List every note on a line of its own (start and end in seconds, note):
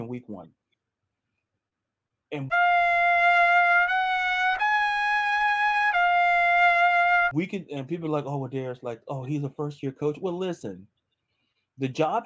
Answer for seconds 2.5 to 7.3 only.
2.50 3.87 F5
3.87 4.56 F#5
4.59 5.93 G#5
5.93 7.31 F5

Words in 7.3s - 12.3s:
we could, and people are like, "Oh, well, there's like, oh, he's a first year coach." Well, listen, the job